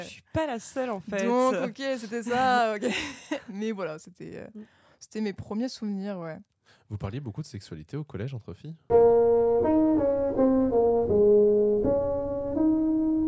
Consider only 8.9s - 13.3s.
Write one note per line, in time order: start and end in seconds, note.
8.90 9.63 A#3
9.63 9.97 D#4
9.97 10.34 C#4
10.36 10.71 C4
10.71 11.08 A#3
11.09 11.82 G#3
11.83 12.55 C#4
12.55 13.28 D#4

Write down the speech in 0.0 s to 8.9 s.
je suis pas la seule en fait. Donc, ok, c'était ça. ok. Mais voilà, c'était euh, Mm. c'était mes premiers souvenirs, ouais. Vous parliez beaucoup de sexualité au collège entre filles?